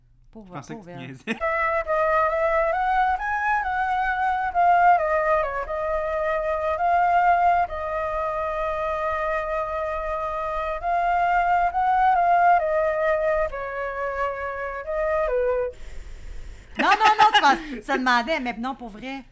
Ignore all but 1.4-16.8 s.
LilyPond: \new Staff \with { instrumentName = "flute" } { \time 4/4 \tempo 4 = 134 e''4 dis''4 e''4 fis''4 | gis''4 fis''2 f''4 | dis''4 cis''8 dis''2~ dis''8 | f''2 dis''2~ |
dis''1~ | dis''4 f''2 fis''4 | f''4 dis''2 cis''4~ | cis''2 dis''4 b'4 | }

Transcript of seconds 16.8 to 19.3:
Non, non, non, tu demandait, mais non, pour vrai.